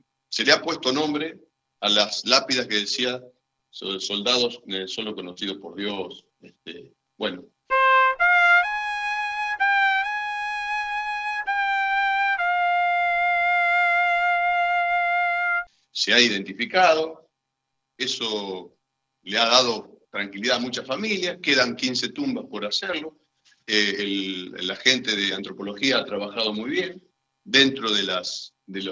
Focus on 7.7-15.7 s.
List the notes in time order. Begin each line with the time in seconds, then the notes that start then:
7.70 C5
8.19 F5
8.63 G#5
9.59 G5
10.03 G#5
11.45 G5
12.37 F5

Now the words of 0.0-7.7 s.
se le ha puesto nombre a las lápidas que decía soldados eh, solo conocidos por Dios. Este, bueno,